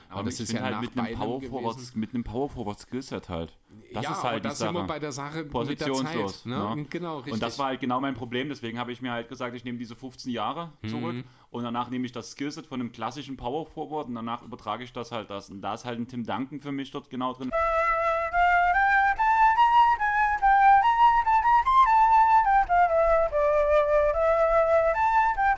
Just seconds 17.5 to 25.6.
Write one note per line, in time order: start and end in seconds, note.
17.51 18.31 E5
18.31 18.73 F5
18.73 19.14 G5
19.17 19.56 A5
19.56 19.97 A#5
19.98 20.39 G#5
20.41 20.81 G5
20.81 21.23 A#5
21.24 21.43 A5
21.43 21.63 A#5
21.65 21.85 C6
21.85 22.44 A5
22.44 22.65 G5
22.68 22.88 F5
22.88 23.29 E5
23.31 24.13 D5
24.13 24.94 E5
24.94 25.35 A5
25.36 25.57 G5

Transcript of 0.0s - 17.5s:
Aber, aber das ist ja halt mit einem, Power Forward, mit einem Power Forward Skillset halt. Das ja, ist halt das sind wir bei der Sache positionslos. Mit der Zeit, ne? ne? Genau, richtig. Und das war halt genau mein Problem, deswegen habe ich mir halt gesagt, ich nehme diese 15 Jahre zurück mhm. Und danach nehme ich das Skillset von einem klassischen Power Forward und danach übertrage ich das halt das. Und da ist halt ein Tim Duncan für mich dort genau drin.